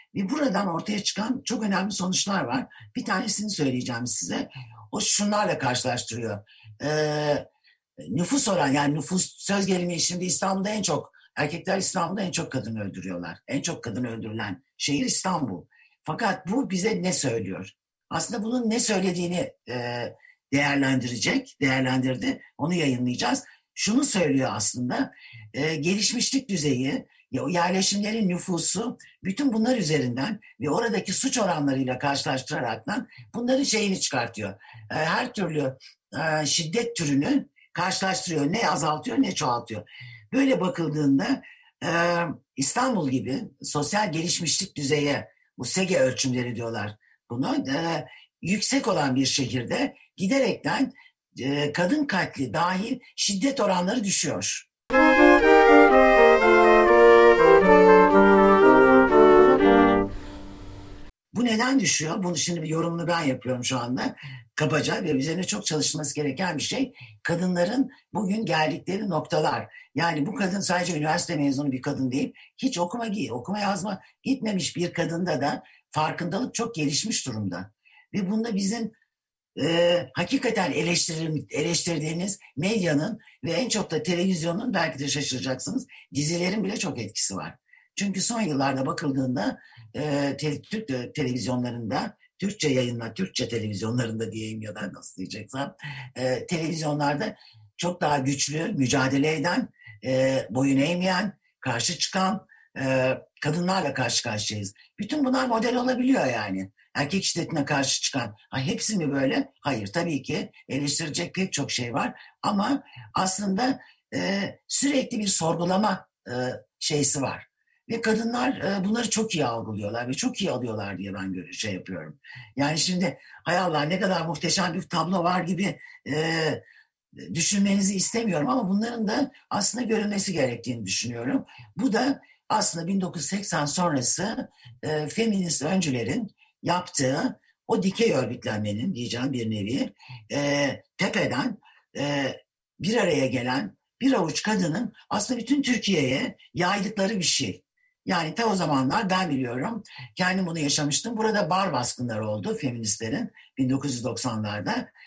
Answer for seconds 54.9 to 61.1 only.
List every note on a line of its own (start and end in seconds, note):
54.90 55.15 C4
54.90 55.15 D#4
54.90 55.39 C5
54.90 55.41 G#5
55.15 55.40 D4
55.15 55.39 F4
55.39 55.67 D#4
55.39 56.39 G4
55.39 55.88 A#4
55.39 55.65 G5
55.66 55.89 D4
55.66 55.90 F5
55.89 56.13 C4
55.89 56.88 C5
55.89 56.39 D#5
56.16 56.38 A#3
56.38 56.87 A3
56.38 57.38 F4
56.38 56.63 F5
56.63 56.85 D#5
56.85 57.36 A#3
56.85 57.62 A#4
56.85 57.35 D5
57.37 57.60 E3
57.37 57.63 G4
57.37 57.60 C5
57.60 58.09 F#3
57.60 58.59 D4
57.60 58.09 A4
57.60 57.84 D5
57.87 58.12 C5
58.09 58.60 G3
58.09 59.08 G4
58.09 58.36 A#4
58.36 58.61 A4
58.59 59.08 C3
58.59 58.83 D#4
58.59 59.10 A#4
58.84 59.09 C4
59.08 59.57 D3
59.08 59.34 A3
59.08 59.57 F#4
59.08 59.58 A4
59.35 59.46 A#3
59.46 59.59 C4
59.58 60.09 G2
59.58 60.09 A#3
59.58 60.08 D4
59.58 60.08 G4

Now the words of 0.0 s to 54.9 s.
Ve buradan ortaya çıkan çok önemli sonuçlar var. Bir tanesini söyleyeceğim size. O şunlarla karşılaştırıyor. Ee, nüfus oran yani nüfus söz gelimi şimdi İstanbul'da en çok erkekler İstanbul'da en çok kadın öldürüyorlar. En çok kadın öldürülen şehir İstanbul. Fakat bu bize ne söylüyor? Aslında bunun ne söylediğini e, değerlendirecek, değerlendirdi. Onu yayınlayacağız. Şunu söylüyor aslında, e, gelişmişlik düzeyi, yerleşimlerin nüfusu bütün bunlar üzerinden ve oradaki suç oranlarıyla karşılaştıraraktan bunların şeyini çıkartıyor. E, her türlü e, şiddet türünü karşılaştırıyor. Ne azaltıyor ne çoğaltıyor. Böyle bakıldığında e, İstanbul gibi sosyal gelişmişlik düzeye bu SEGE ölçümleri diyorlar bunu e, yüksek olan bir şehirde giderekten e, kadın katli dahil şiddet oranları düşüyor.